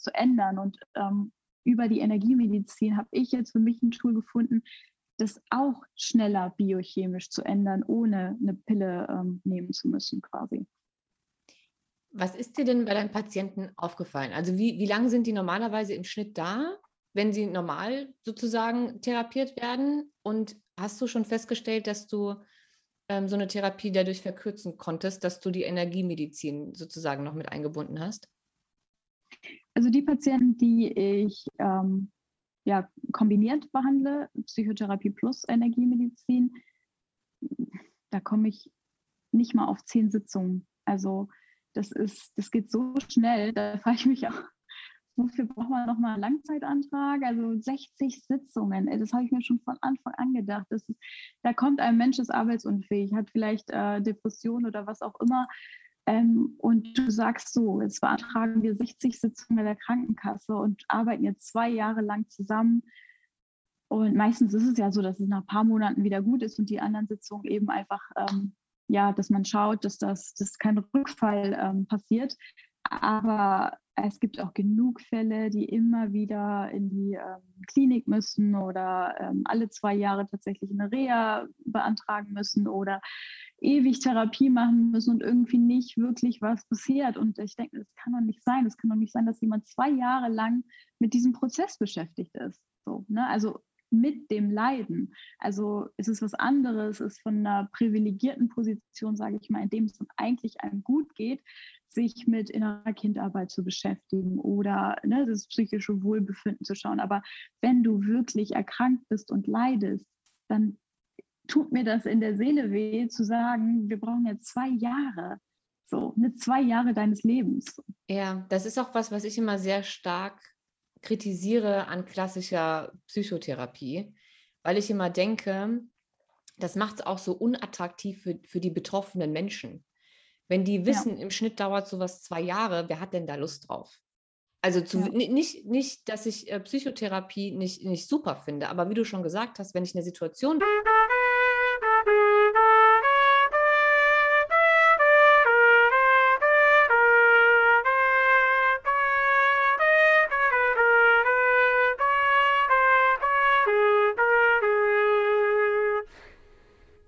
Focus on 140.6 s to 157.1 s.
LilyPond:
\new Staff \with { instrumentName = "trumpet" } { \time 4/4 \tempo 4 = 124 gis'8 a'8 b'4. a'8 gis'4 | a'4 cis''4 d''2 | e''4 d''4 ais'4 c''4 | d''4 ais'2 c''4~ |
c''4 cis''2 dis''4 | cis''8 b'8 ais'4 b'4. cis''8~ | cis''4 c''4 cis''4 gis'4 | ais'4 gis'2. | }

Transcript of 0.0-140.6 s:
zu ändern. Und ähm, über die Energiemedizin habe ich jetzt für mich ein Tool gefunden, das auch schneller biochemisch zu ändern, ohne eine Pille ähm, nehmen zu müssen, quasi. Was ist dir denn bei deinen Patienten aufgefallen? Also wie, wie lange sind die normalerweise im Schnitt da, wenn sie normal sozusagen therapiert werden? Und hast du schon festgestellt, dass du ähm, so eine Therapie dadurch verkürzen konntest, dass du die Energiemedizin sozusagen noch mit eingebunden hast? Also die Patienten, die ich ähm, ja, kombiniert behandle, Psychotherapie plus Energiemedizin, da komme ich nicht mal auf zehn Sitzungen. Also das ist, das geht so schnell, da frage ich mich auch, wofür braucht man nochmal einen Langzeitantrag? Also 60 Sitzungen, das habe ich mir schon von Anfang an gedacht. Das ist, da kommt ein Mensch, ist arbeitsunfähig, hat vielleicht äh, Depression oder was auch immer. Ähm, und du sagst so, jetzt beantragen wir 60 Sitzungen der Krankenkasse und arbeiten jetzt zwei Jahre lang zusammen. Und meistens ist es ja so, dass es nach ein paar Monaten wieder gut ist und die anderen Sitzungen eben einfach, ähm, ja, dass man schaut, dass das dass kein Rückfall ähm, passiert. Aber es gibt auch genug Fälle, die immer wieder in die ähm, Klinik müssen oder ähm, alle zwei Jahre tatsächlich eine Reha beantragen müssen oder ewig Therapie machen müssen und irgendwie nicht wirklich was passiert. Und ich denke, das kann doch nicht sein. Es kann doch nicht sein, dass jemand zwei Jahre lang mit diesem Prozess beschäftigt ist. So, ne? Also mit dem Leiden. Also es ist was anderes, es ist von einer privilegierten Position, sage ich mal, in dem es eigentlich einem gut geht, sich mit innerer Kindarbeit zu beschäftigen oder ne, das psychische Wohlbefinden zu schauen. Aber wenn du wirklich erkrankt bist und leidest, dann tut mir das in der Seele weh, zu sagen, wir brauchen jetzt zwei Jahre. So, mit zwei Jahre deines Lebens. Ja, das ist auch was, was ich immer sehr stark kritisiere an klassischer Psychotherapie, weil ich immer denke, das macht es auch so unattraktiv für, für die betroffenen Menschen. Wenn die wissen, ja. im Schnitt dauert sowas zwei Jahre, wer hat denn da Lust drauf? Also zu, ja. nicht, nicht, dass ich äh, Psychotherapie nicht, nicht super finde, aber wie du schon gesagt hast, wenn ich in der Situation